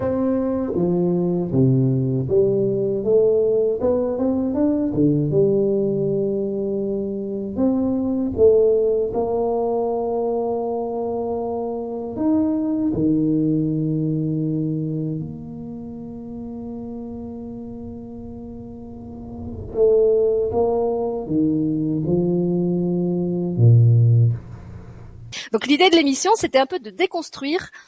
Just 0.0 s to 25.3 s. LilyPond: \new Staff \with { instrumentName = "tuba" } { \time 4/4 \tempo 4 = 79 c'4 f4 c4 g4 | a4 b8 c'8 d'8 d8 g4~ | g2 c'4 a4 | ais1 |
dis'4 dis2. | ais1~ | ais2 a4 ais4 | dis4 f2 ais,4 | }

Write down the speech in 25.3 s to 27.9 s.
Donc l'idée de l'émission, c'était un peu de déconstruire